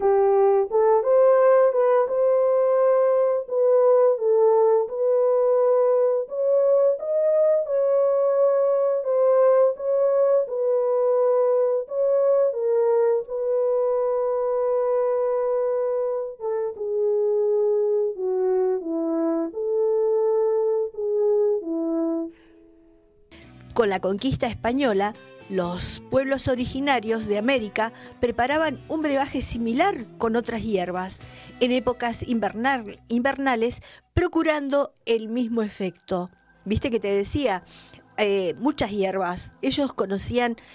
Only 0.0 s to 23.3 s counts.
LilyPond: \new Staff \with { instrumentName = "horn" } { \time 4/4 \tempo 4 = 86 g'4 a'8 c''4 b'8 c''4~ | c''4 b'4 a'4 b'4~ | b'4 cis''4 dis''4 cis''4~ | cis''4 c''4 cis''4 b'4~ |
b'4 cis''4 ais'4 b'4~ | b'2.~ b'8 a'8 | gis'2 fis'4 e'4 | a'2 gis'4 e'4 | }